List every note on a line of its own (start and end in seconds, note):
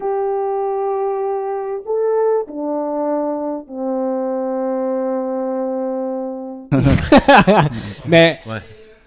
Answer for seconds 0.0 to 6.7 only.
0.00 1.83 G4
1.85 2.46 A4
2.47 3.67 D4
3.67 6.72 C4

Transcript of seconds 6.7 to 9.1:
Mais. ouais.